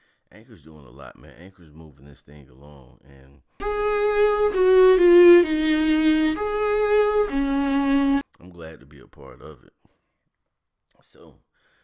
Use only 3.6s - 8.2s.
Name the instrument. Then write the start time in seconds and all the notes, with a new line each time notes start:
viola
3.60 G#4
4.54 F#4
4.98 F4
5.43 D#4
6.35 G#4
7.29 C#4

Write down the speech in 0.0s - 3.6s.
Anchor's doing a lot, man. Anchor's moving this thing along, and